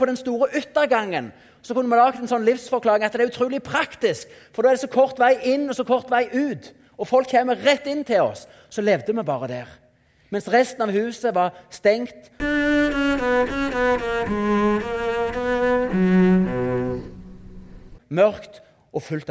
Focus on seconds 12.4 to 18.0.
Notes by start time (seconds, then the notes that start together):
12.40 D4
12.92 C#4
13.18 B3
13.50 C#4
13.72 B3
13.99 A#3
14.27 G#3
14.81 A#3
15.33 B3
15.92 F#3
16.45 B2